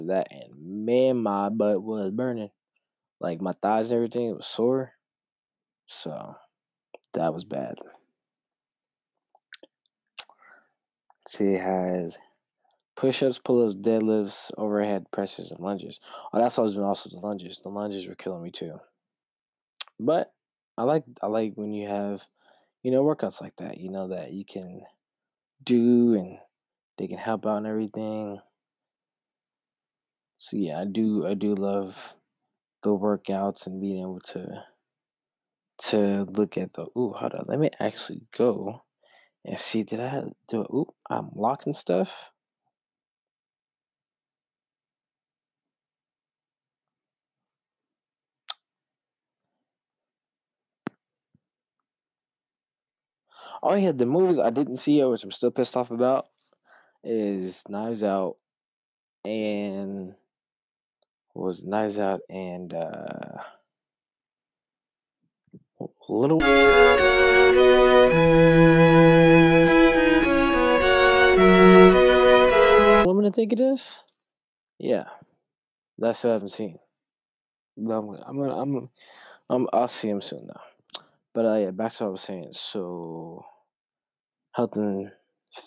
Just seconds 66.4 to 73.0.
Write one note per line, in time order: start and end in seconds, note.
66.40 66.68 C#4
66.40 66.98 G#4
66.40 67.54 C#5
66.40 66.96 F5
66.69 66.98 B3
66.96 67.54 A#3
66.96 68.11 F#4
66.96 67.53 F#5
67.54 68.10 B3
67.54 70.23 B4
67.54 68.09 D#5
68.09 69.67 E3
68.09 70.80 E4
68.09 70.78 G#5
69.67 69.94 E4
69.94 70.22 D#4
70.23 70.53 C#4
70.23 71.36 C#5
70.53 70.81 B3
70.80 71.36 A#3
70.80 72.50 F#4
70.80 71.37 F#5
71.36 71.92 F#3
71.36 71.91 A#4
71.36 71.93 E5
71.91 72.48 B3
71.91 73.04 B4
71.91 72.49 D#5
72.48 72.77 A#3
72.48 73.05 G#4
72.48 73.05 E5
72.77 73.05 G#3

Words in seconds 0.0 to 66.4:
of that, and man, my butt was burning. Like my thighs and everything, it was sore. So that was bad. She has push-ups, pull-ups, deadlifts, overhead presses, and lunges. Oh, that's what I was doing. Also, the lunges. The lunges were killing me too. But I like I like when you have you know workouts like that. You know that you can do and they can help out and everything. So yeah, I do I do love the workouts and being able to to look at the ooh hold on let me actually go and see did I do it ooh I'm locking stuff. Oh yeah, the movies I didn't see, which I'm still pissed off about, is Knives Out and was Knives Out and uh, Little